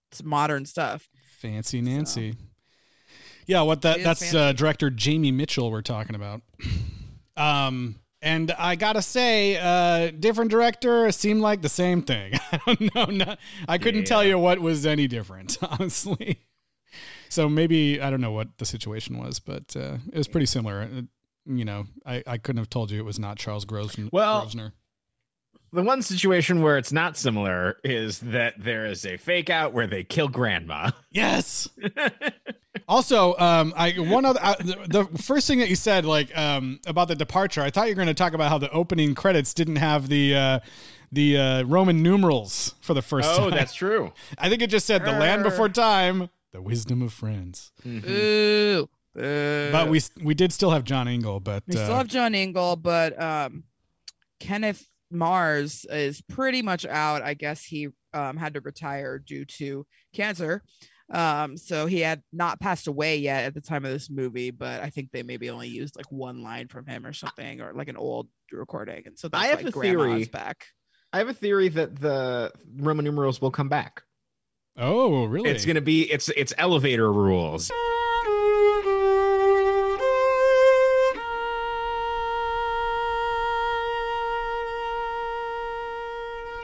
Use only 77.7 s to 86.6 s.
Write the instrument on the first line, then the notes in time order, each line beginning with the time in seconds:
violin
77.70 A#4
78.25 G#4
78.83 G4
79.99 C5
81.16 A#4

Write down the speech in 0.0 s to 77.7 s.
modern stuff. Fancy Nancy. Yeah, what that that's uh, director Jamie Mitchell we're talking about. Um and I gotta say, uh, different director seemed like the same thing. I don't know. Not, I couldn't tell you what was any different, honestly. So maybe I don't know what the situation was, but uh, it was pretty similar. Uh, you know, I, I couldn't have told you it was not Charles Grosven- Well- Grosvenor. The one situation where it's not similar is that there is a fake out where they kill grandma. Yes. also, um, I one other uh, the, the first thing that you said, like um, about the departure, I thought you were going to talk about how the opening credits didn't have the uh, the uh, Roman numerals for the first time. Oh, that's true. I think it just said the land before time, the wisdom of friends. Ooh. Boo. But we we did still have John Ingle, but We still uh, have John Ingle, but um, Kenneth Mars is pretty much out. I guess he um, had to retire due to cancer. Um, so he had not passed away yet at the time of this movie, but I think they maybe only used like one line from him or something, or like an old recording. And so that's I have why a theory. back. I have a theory that the Roman numerals will come back. oh really? It's gonna be it's it's elevator rules.